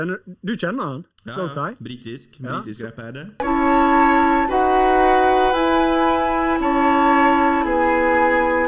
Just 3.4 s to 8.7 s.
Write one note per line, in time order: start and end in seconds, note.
3.40 4.45 C#4
3.40 4.47 E4
3.40 4.47 C#5
3.40 4.50 A5
4.47 5.52 D#4
4.47 5.52 F#4
4.47 6.58 B4
4.47 5.53 F#5
5.52 6.58 E4
5.52 8.68 E4
5.52 6.58 G#5
6.59 7.64 C#4
6.59 7.65 C#5
6.59 7.64 A5
7.64 8.68 B3
7.64 8.68 G#4
7.64 8.68 G#5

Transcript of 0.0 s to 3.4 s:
Kjenner, du kjenner han? Ja, Slow ja? Britisk. Ja. Britisk rapp er det.